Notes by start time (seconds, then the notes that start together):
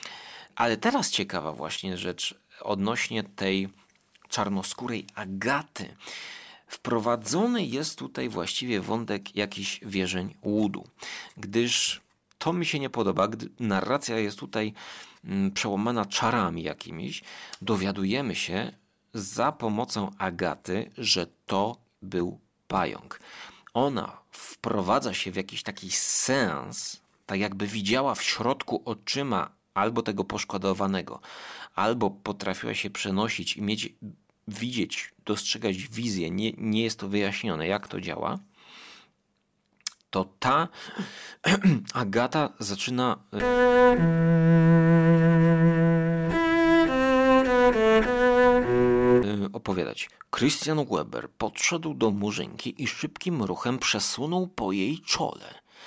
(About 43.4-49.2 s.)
43.40 B3
43.97 E3
46.32 E4
46.87 C4
47.46 B3
47.73 A3
48.04 B3
48.64 B2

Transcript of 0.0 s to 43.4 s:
Ale teraz ciekawa właśnie rzecz odnośnie tej czarnoskórej Agaty. Wprowadzony jest tutaj właściwie wątek jakiś wierzeń łudu, gdyż to mi się nie podoba, gdy narracja jest tutaj mm, przełamana czarami jakimiś. Dowiadujemy się za pomocą Agaty, że to był pająk. Ona wprowadza się w jakiś taki sens, tak jakby widziała w środku oczyma albo tego poszkodowanego, albo potrafiła się przenosić i mieć, widzieć, dostrzegać wizję. Nie, nie jest to wyjaśnione, jak to działa to ta Agata zaczyna